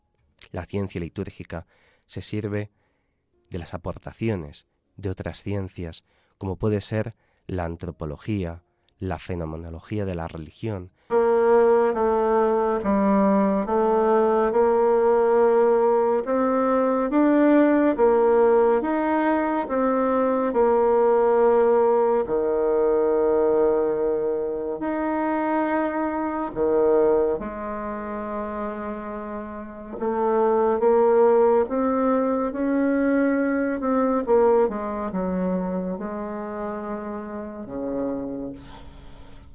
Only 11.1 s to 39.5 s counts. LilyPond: \new Staff \with { instrumentName = "bassoon" } { \time 4/4 \tempo 4 = 70 ais4 a4 g4 a4 | ais2 c'4 d'4 | ais4 dis'4 c'4 ais4~ | ais4 dis2. |
dis'2 dis4 gis4~ | gis2 a4 ais4 | c'4 cis'4. c'8 ais8 gis8 | fis4 gis2 cis4 | }